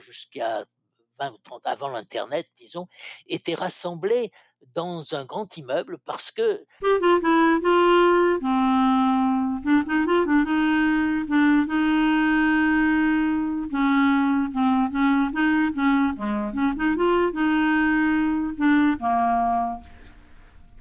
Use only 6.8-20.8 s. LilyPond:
\new Staff \with { instrumentName = "clarinet" } { \time 4/4 \tempo 4 = 148 g'8 f'8 e'4 f'2 | c'2. d'8 dis'8 | f'8 d'8 dis'2 d'4 | dis'1~ |
dis'4 cis'2 c'4 | cis'4 dis'4 cis'4 gis4 | cis'8 dis'8 f'4 dis'2~ | dis'4 d'4 ais2 | }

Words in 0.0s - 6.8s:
jusqu'à 20 ou 30, avant l'Internet, disons, étaient rassemblées dans un grand immeuble parce que